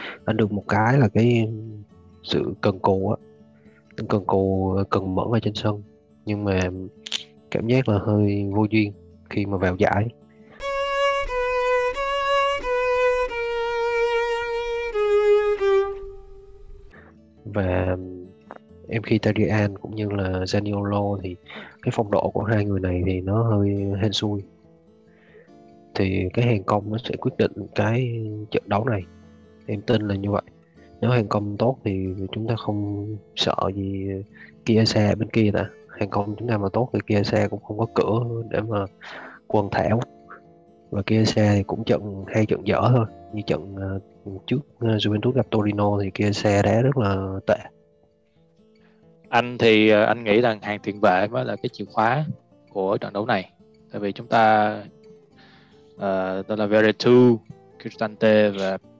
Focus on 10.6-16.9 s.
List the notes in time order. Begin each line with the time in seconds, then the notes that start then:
10.60 C#5
11.27 B4
11.94 C#5
12.62 B4
13.28 A#4
14.92 G#4
15.59 G4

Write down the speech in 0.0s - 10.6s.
anh được một cái là cái sự cần cù á. Cần cù à, cần mẫn ở trên sân. Nhưng mà cảm giác là hơi vô duyên khi mà vào giải.